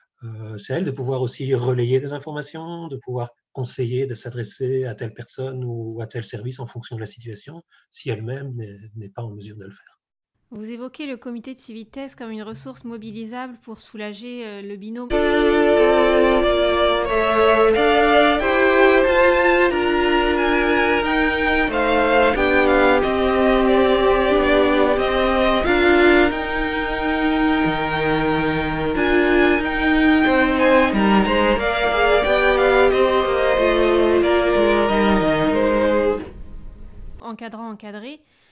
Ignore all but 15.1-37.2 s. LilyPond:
<<
  \new Staff \with { instrumentName = "violin" } { \time 4/4 \tempo 4 = 91 d''2. e''4 | f''4 g''4 a''4 ais''4 | gis''4 g''4 f''4 g''8 f''8 | dis''4 d''2 dis''4 |
f''4 g''2.~ | g''4 gis''4 g''4. gis''8 | ais''4 f''4 g''8 f''8 dis''4~ | dis''4 d''4 dis''4 c''4 | }
  \new Staff \with { instrumentName = "violin" } { \time 4/4 a'2 d''4 cis''4 | d''4 c''2 ais'4~ | ais'2 c''4 g'4~ | g'1 |
ais'1~ | ais'2. c''4 | ais'8 c''8 d''2 c''4~ | c''4 ais'2~ ais'8 gis'8 | }
  \new Staff \with { instrumentName = "viola" } { \time 4/4 f'2. a'4~ | a'4 g'4 f'2~ | f'4 dis'2 d'4 | c'2 d'4 c'4 |
f'4 dis'2.~ | dis'4 f'4 dis'2~ | dis'4 ais'8 gis'8 g'2 | f'2 dis'2 | }
  \new Staff \with { instrumentName = "cello" } { \time 4/4 d'4 c'4 ais4 a4 | d'4 e'4 f'4 d'4~ | d'4 dis'4 a4 b4 | c'2 b4 c'4 |
d'4 dis'2 dis4~ | dis4 d'4 dis'4 c'4 | g8 gis8 ais4 b4 c'8 ais8 | a4 ais8 gis8 g8 dis8 gis4 | }
>>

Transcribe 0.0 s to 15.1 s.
euh, c'est elle de pouvoir aussi relayer des informations, de pouvoir conseiller, de s'adresser à telle personne ou à tel service en fonction de la situation, si elle-même n'est pas en mesure de le faire. Vous évoquez le comité de suivi comme une ressource mobilisable pour soulager euh, le binôme